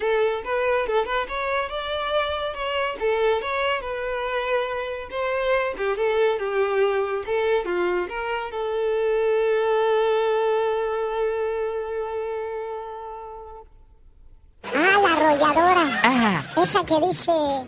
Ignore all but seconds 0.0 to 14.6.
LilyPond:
\new Staff \with { instrumentName = "violin" } { \time 4/4 \tempo 4 = 141 a'4 b'4 a'8 b'8 cis''4 | d''2 cis''4 a'4 | cis''4 b'2. | c''4. g'8 a'4 g'4~ |
g'4 a'4 f'4 ais'4 | a'1~ | a'1~ | a'1 | }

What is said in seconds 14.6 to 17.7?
Ah, la arrolladora. Ajá. Esa que dice,